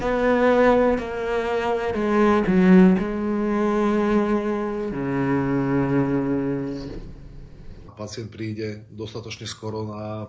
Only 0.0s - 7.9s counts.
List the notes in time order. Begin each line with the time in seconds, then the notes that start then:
0.00 B3
0.98 A#3
1.94 G#3
2.47 F#3
2.98 G#3
4.91 C#3